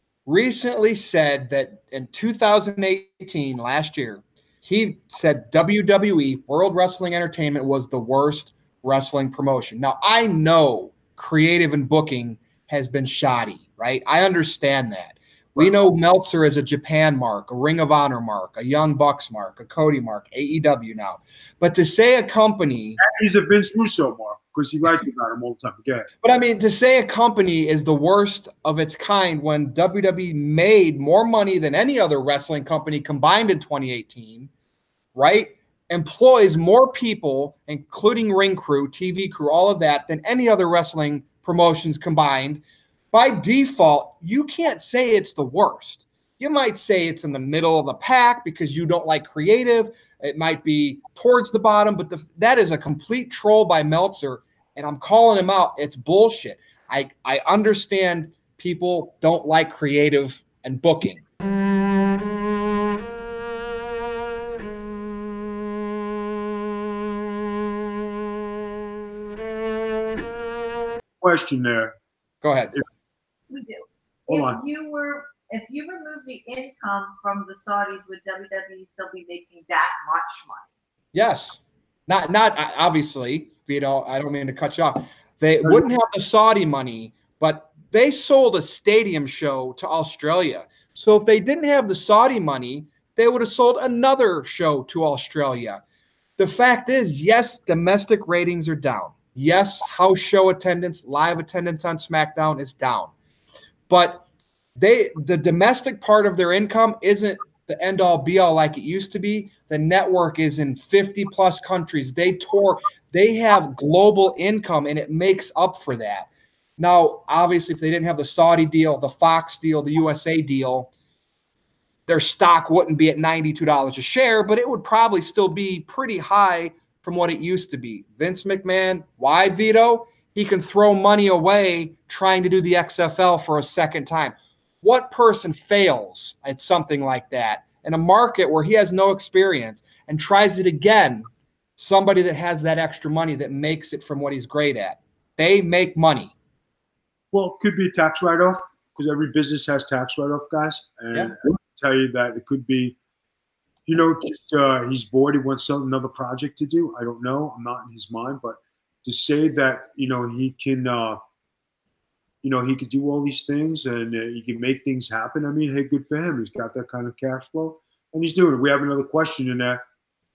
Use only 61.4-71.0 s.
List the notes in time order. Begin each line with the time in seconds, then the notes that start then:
61.40 G3
62.19 G#3
62.99 A#3
64.61 G#3
69.37 A3
70.20 A#3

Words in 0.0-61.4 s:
recently said that in 2018, last year, he said WWE, World Wrestling Entertainment, was the worst wrestling promotion. Now, I know creative and booking has been shoddy, right? I understand that. We know Meltzer is a Japan mark, a Ring of Honor mark, a Young Bucks mark, a Cody mark, AEW now. But to say a company. He's a Vince Russo mark because he writes about him all the time. Again. But I mean, to say a company is the worst of its kind when WWE made more money than any other wrestling company combined in 2018, right? Employs more people, including ring crew, TV crew, all of that, than any other wrestling promotions combined by default, you can't say it's the worst. You might say it's in the middle of the pack because you don't like creative. It might be towards the bottom, but the, that is a complete troll by Meltzer, and I'm calling him out. It's bullshit. I I understand people don't like creative and booking.